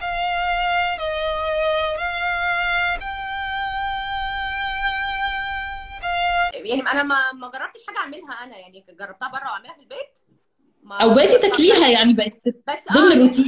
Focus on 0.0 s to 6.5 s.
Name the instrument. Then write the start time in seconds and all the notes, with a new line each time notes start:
violin
0.00 F5
0.98 D#5
1.97 F5
3.00 G5
6.02 F5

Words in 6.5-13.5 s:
يعني أنا ما ما جربتش حاجة أعملها أنا. يعني جربتها بره وأعملها في البيت. أو بقيتي تاكليها يعني بقت بس ضمن آه يعني الروتين.